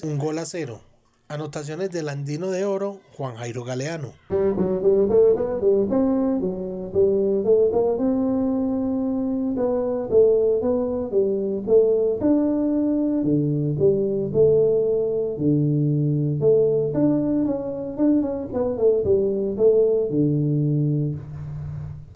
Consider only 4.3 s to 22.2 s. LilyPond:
\new Staff \with { instrumentName = "tuba" } { \time 4/4 \tempo 4 = 114 g8 fis8 g8 a8 b8 g8 c'4 | fis4 g4 a8 ais8 c'4~ | c'2 b4 a4 | b4 g4 a4 d'4~ |
d'4 d4 g4 a4~ | a4 d2 a4 | d'4 cis'4 d'8 cis'8 b8 a8 | g4 a4 d2 | }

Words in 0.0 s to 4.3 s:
un gol a cero. Anotaciones del Andino de Oro, Juan Jairo Galeano.